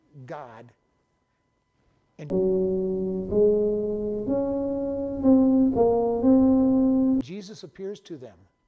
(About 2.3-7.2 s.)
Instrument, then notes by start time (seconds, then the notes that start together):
tuba
2.30 F#3
3.30 G#3
4.27 C#4
5.22 C4
5.75 A#3
6.22 C4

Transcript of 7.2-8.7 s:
Jesus appears to them